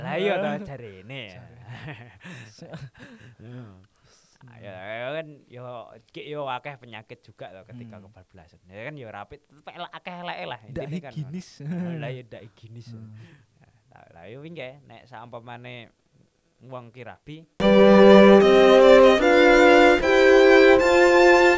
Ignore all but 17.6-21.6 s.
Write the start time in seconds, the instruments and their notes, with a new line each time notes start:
17.60 cello G3, horn G4 B4, violin D5
18.40 cello C4, horn C5, violin D#5
18.81 violin D5
19.02 violin D#5
19.18 cello D4, horn F4 B4, violin F5
20.00 cello E4, horn G4 C5, violin G5
20.78 horn F4, cello F4, violin A5